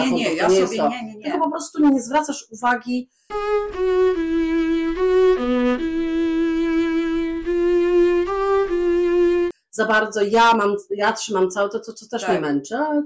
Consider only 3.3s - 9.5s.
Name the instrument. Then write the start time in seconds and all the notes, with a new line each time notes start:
viola
3.30 G#4
3.73 F#4
4.15 E4
4.96 F#4
5.36 B3
5.78 E4
7.45 F4
8.26 G4
8.68 F4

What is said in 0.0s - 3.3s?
funtów. nie, to ja nie sobie, to. nie, nie, nie. Tylko po prostu nie zwracasz uwagi